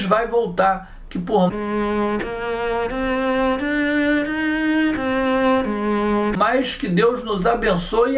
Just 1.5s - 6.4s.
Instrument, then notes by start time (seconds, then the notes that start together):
cello
1.50 G#3
2.22 A#3
2.90 C4
3.59 D4
4.25 D#4
4.96 C4
5.64 G#3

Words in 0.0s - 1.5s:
vai voltar, que por